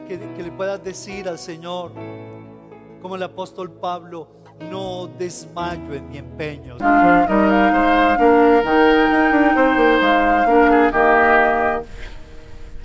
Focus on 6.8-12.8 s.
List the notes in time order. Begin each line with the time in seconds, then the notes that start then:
6.80 G#3 D4 F4 F5
7.01 F3
7.26 G3 D#4 A#4 D#5
7.49 F5
7.72 G#3 C5
8.15 A#3 D4 A#4
8.63 D#3 D#4 G5
9.11 D#4
9.31 D4
9.55 C4 C5
9.76 A#3
10.01 G#3 F5
10.45 A#3 D4 A#4
10.70 G#4
10.91 D#3 A#3 G4 D#5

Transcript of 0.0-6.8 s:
que, que le puedas decir al Señor, como el apóstol Pablo, no desmayo en mi empeño,